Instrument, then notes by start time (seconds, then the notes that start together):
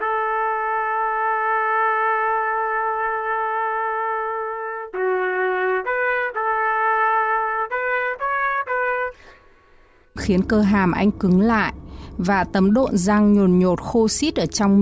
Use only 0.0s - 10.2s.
trumpet
0.00 A4
4.93 F#4
5.85 B4
6.35 A4
7.70 B4
8.19 C#5
8.66 B4